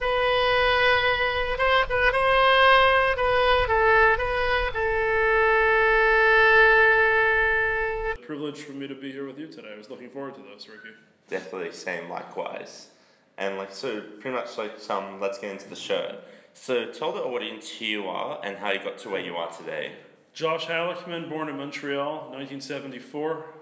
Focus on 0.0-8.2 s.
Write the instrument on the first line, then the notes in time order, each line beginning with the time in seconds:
oboe
0.00 B4
1.58 C5
1.89 B4
2.12 C5
3.16 B4
3.68 A4
4.18 B4
4.74 A4